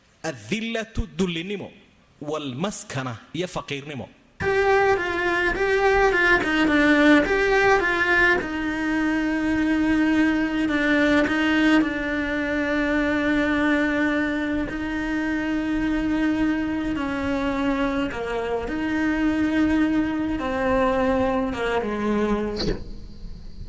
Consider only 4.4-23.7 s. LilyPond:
\new Staff \with { instrumentName = "cello" } { \time 4/4 \tempo 4 = 105 g'4 f'4 g'4 f'8 dis'8 | d'4 g'4 f'4 dis'4~ | dis'2. d'4 | dis'4 d'2.~ |
d'2 dis'2~ | dis'2 cis'2 | ais4 dis'2. | c'2 ais8 gis4. | }